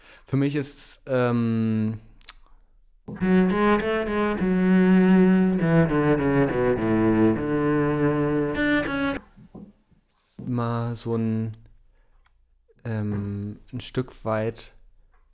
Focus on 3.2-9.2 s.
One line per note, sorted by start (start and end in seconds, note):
3.21 3.50 F#3
3.50 3.79 G#3
3.80 4.06 A3
4.06 4.36 G#3
4.39 5.58 F#3
5.61 5.89 E3
5.89 6.18 D3
6.18 6.48 C#3
6.50 6.76 B2
6.76 7.36 A2
7.36 8.55 D3
8.55 8.84 D4
8.86 9.16 C#4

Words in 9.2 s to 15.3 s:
immer so ein, ähm, ein Stück weit,